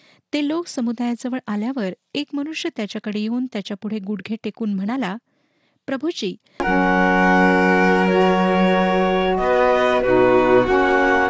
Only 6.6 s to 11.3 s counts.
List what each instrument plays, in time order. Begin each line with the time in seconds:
6.60 saxophone C#4, violin A#4, clarinet F#5
6.66 cello F#3
8.07 saxophone F#4, clarinet C#5
9.36 cello B3, violin B4, clarinet D#5
10.00 cello B2, saxophone D#4, violin F#4, clarinet B4
10.65 cello A#3, saxophone C#4, clarinet F#5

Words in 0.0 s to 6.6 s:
ते लोक समुदायाजवळ आल्यावर एक मनुष्य त्याच्याकडे येऊन त्याच्यापुढे गुडघे टेकून म्हणाला प्रभूजी